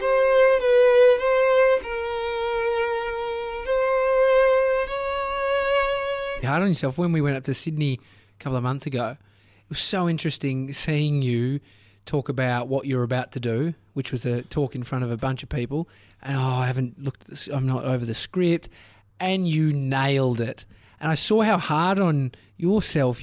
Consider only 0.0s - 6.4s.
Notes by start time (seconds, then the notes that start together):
0.00 C5
0.60 B4
1.18 C5
1.83 A#4
3.65 C5
4.87 C#5